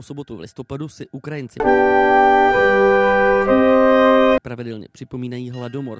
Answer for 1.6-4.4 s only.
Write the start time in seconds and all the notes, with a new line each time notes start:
1.60 B3 D4 G4 G5
2.52 G3 G4 B4
3.46 C4 C5 D#5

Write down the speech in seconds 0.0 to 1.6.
sobotu v listopadu si Ukrajinci